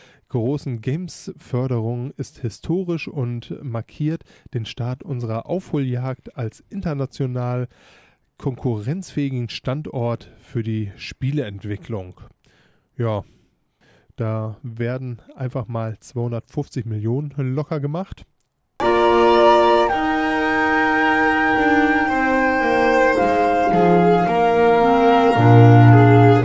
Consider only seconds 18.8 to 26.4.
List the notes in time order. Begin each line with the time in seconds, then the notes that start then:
18.80 A#3 F4 D5 A#5
19.88 D#4 A#4 G5
21.56 D4
22.08 C4 C5
22.60 A#3
23.16 G#3 F5
23.71 F3 G#4
24.27 A#3 A#4
24.80 C4
25.36 A#2 D4
25.91 G#4